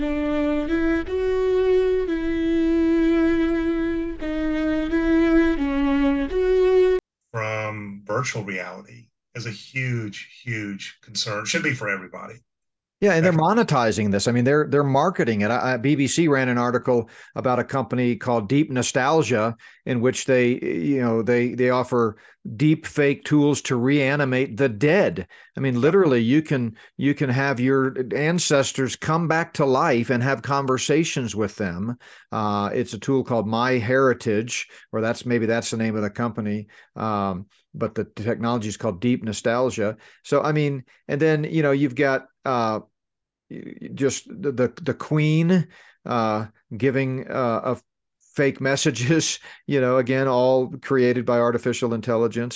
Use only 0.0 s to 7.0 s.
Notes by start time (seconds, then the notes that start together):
0.00 D4
0.68 E4
1.07 F#4
2.07 E4
4.21 D#4
4.90 E4
5.57 C#4
6.30 F#4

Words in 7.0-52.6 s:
from virtual reality is a huge, huge concern. Should be for everybody. Yeah, and they're monetizing this. I mean, they're they're marketing it. I, BBC ran an article about a company called Deep Nostalgia, in which they, you know, they they offer deep fake tools to reanimate the dead. I mean, literally, you can you can have your ancestors come back to life and have conversations with them. Uh, it's a tool called MyHeritage, or that's maybe that's the name of the company. Um, but the technology is called Deep Nostalgia. So, I mean, and then you know, you've got uh, just the the, the queen uh, giving uh, fake messages you know again all created by artificial intelligence.